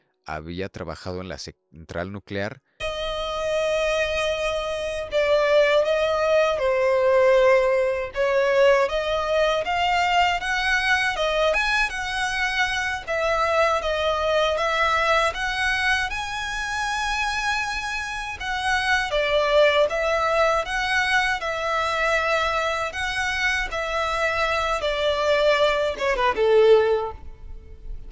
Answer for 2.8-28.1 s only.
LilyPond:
\new Staff \with { instrumentName = "violin" } { \time 4/4 \tempo 4 = 79 dis''2. d''4 | dis''4 c''2 cis''4 | dis''4 f''4 fis''4 dis''8 gis''8 | fis''4. e''4 dis''4 e''8~ |
e''8 fis''4 gis''2~ gis''8~ | gis''8 fis''4 d''4 e''4 fis''8~ | fis''8 e''2 fis''4 e''8~ | e''4 d''4. cis''16 b'16 a'4 | }